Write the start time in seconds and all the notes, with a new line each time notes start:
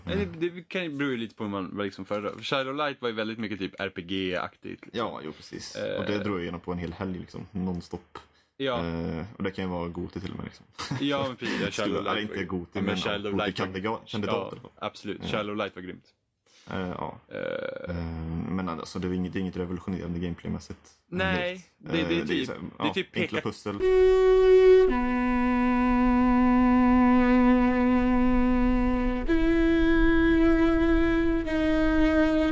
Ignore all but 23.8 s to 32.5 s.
23.80 F#4
24.88 B3
29.27 E4
31.45 D#4